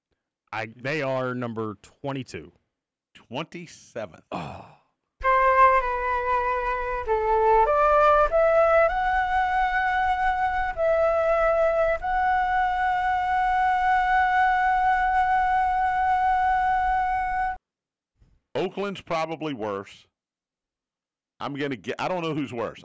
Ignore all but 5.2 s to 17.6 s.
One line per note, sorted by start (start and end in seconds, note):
5.23 5.80 C5
5.80 7.04 B4
7.06 7.66 A4
7.66 8.28 D5
8.30 8.88 E5
8.88 10.74 F#5
10.75 11.99 E5
12.00 17.57 F#5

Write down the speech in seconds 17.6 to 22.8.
Oakland's probably worse. I'm going to get I don't know who's worse.